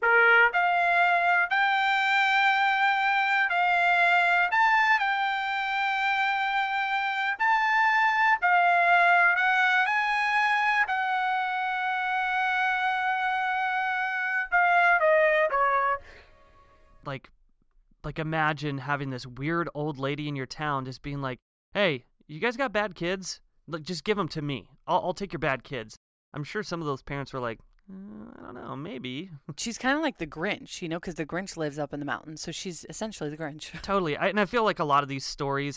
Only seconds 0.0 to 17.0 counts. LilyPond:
\new Staff \with { instrumentName = "trumpet" } { \time 4/4 \tempo 4 = 120 ais'4 f''2 g''4~ | g''2. f''4~ | f''4 a''4 g''2~ | g''2~ g''8. a''4~ a''16~ |
a''8. f''2 fis''4 gis''16~ | gis''4.~ gis''16 fis''2~ fis''16~ | fis''1~ | fis''4 f''4 dis''4 cis''4 | }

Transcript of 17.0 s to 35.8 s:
like like imagine having this weird old lady in your town just being like, "Hey, you guys got bad kids? Like, just give them to me. I'll, I'll take your bad kids." I'm sure some of those parents were like, uh, "I don't know, maybe." She's kind of like the Grinch, you know, because the Grinch lives up in the mountains, so she's essentially the Grinch. totally, I, and I feel like a lot of these stories